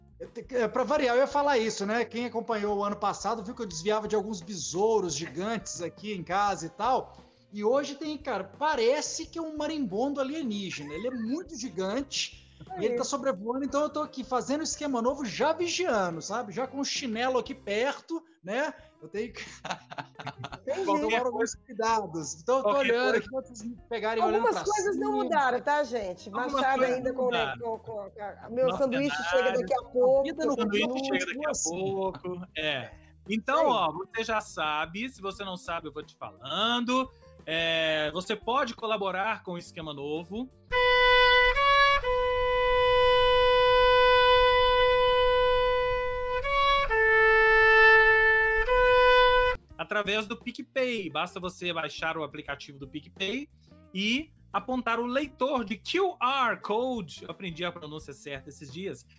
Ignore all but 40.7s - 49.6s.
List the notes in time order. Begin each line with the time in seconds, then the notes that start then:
40.72 B4
41.55 C#5
42.02 B4
46.42 C#5
46.89 A4
48.67 B4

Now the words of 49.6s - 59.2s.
através do PicPay. Basta você baixar o aplicativo do PicPay e apontar o leitor de QR Code. Eu aprendi a pronúncia certa esses dias.